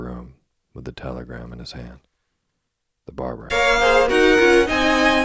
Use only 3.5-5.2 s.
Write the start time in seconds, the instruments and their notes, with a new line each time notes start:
3.50 cello A#3, viola A#4, violin C#5 F5
3.80 viola G#4, violin C5
4.08 cello D#4, viola F#4, violin A#4 F#5
4.38 cello C#4, viola F4
4.65 cello C4, viola D#4, violin D#5 G#5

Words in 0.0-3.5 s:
room with the telegram in his hand. The barber